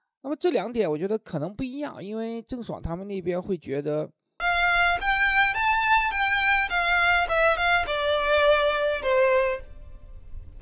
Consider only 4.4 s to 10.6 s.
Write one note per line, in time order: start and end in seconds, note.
4.40 4.98 F5
5.00 5.54 G5
5.54 6.11 A5
6.11 6.68 G5
6.69 7.27 F5
7.28 7.56 E5
7.56 7.85 F5
7.86 9.02 D5
9.02 9.59 C5